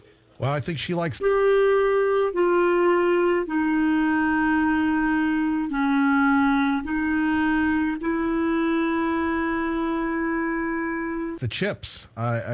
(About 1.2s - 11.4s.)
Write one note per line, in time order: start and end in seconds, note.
1.20 2.33 G4
2.33 3.46 F4
3.46 5.69 D#4
5.69 6.82 C#4
6.83 7.96 D#4
8.00 11.38 E4